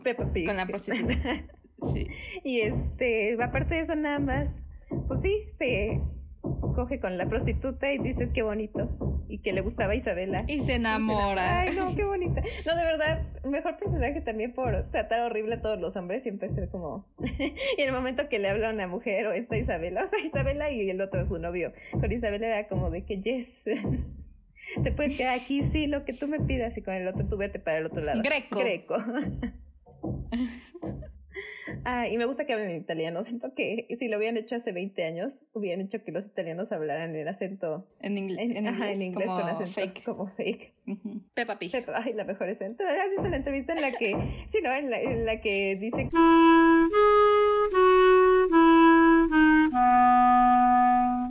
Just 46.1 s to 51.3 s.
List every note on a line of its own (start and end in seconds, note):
46.13 46.90 E4
46.90 47.70 G#4
47.71 48.49 F#4
48.49 49.28 E4
49.28 49.68 D#4
49.71 51.30 B3